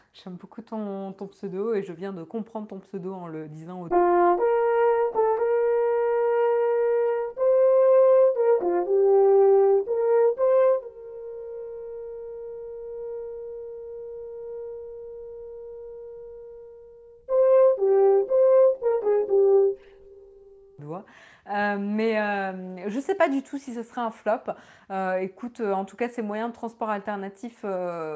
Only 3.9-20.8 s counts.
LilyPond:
\new Staff \with { instrumentName = "horn" } { \time 4/4 \tempo 4 = 121 f'4 ais'4. a'8 ais'4~ | ais'2. c''4~ | c''4 ais'8 f'8 g'2 | ais'4 c''4 ais'2~ |
ais'1~ | ais'1~ | ais'2. c''4 | g'4 c''4 ais'8 gis'8 g'4 | }